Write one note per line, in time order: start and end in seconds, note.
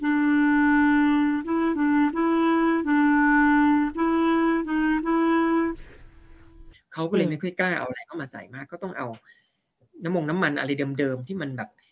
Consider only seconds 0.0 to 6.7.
0.00 1.43 D4
1.44 1.75 E4
1.75 2.10 D4
2.12 2.83 E4
2.83 3.91 D4
3.94 4.64 E4
4.64 5.00 D#4
5.02 5.73 E4